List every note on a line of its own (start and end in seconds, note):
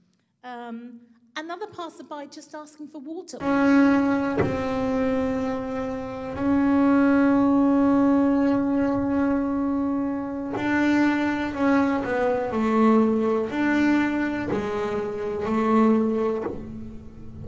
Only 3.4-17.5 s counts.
3.40 4.38 C#4
4.41 6.35 C4
6.35 10.53 C#4
10.56 11.54 D4
11.54 12.03 C#4
12.04 12.52 B3
12.52 13.50 A3
13.50 14.48 D4
14.51 15.45 G#3
15.45 16.43 A3